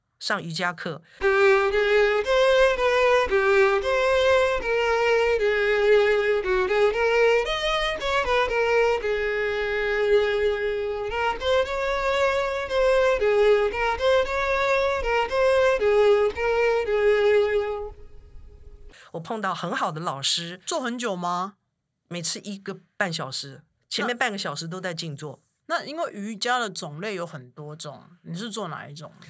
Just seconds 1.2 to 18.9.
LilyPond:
\new Staff \with { instrumentName = "violin" } { \time 4/4 \tempo 4 = 115 g'4 gis'4 c''4 b'4 | g'4 c''4. ais'4. | gis'2 fis'8 gis'8 ais'4 | dis''4 cis''8 b'8 ais'4 gis'4~ |
gis'2. ais'8 c''8 | cis''2 c''4 gis'4 | ais'8 c''8 cis''4. ais'8 c''4 | gis'4 ais'4 gis'2 | }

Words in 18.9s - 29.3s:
我碰到很好的老师。做很久吗？每次一个半小时，前面半个小时都在静坐。那因为瑜伽的种类有很多种，你是做哪一种？